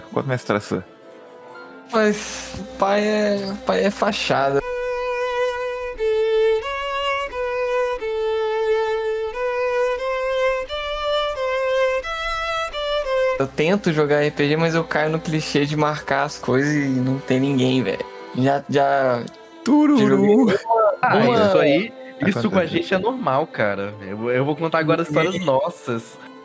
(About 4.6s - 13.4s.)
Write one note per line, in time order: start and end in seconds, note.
4.60 5.95 B4
5.98 6.61 A4
6.61 7.29 C#5
7.31 7.98 B4
8.00 9.33 A4
9.33 9.97 B4
9.97 10.65 C5
10.68 11.35 D5
11.35 12.02 C5
12.03 12.70 E5
12.72 13.04 D5
13.04 13.38 C5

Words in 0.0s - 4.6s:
Conta uma história sua. Mas pai é, pai é fachada.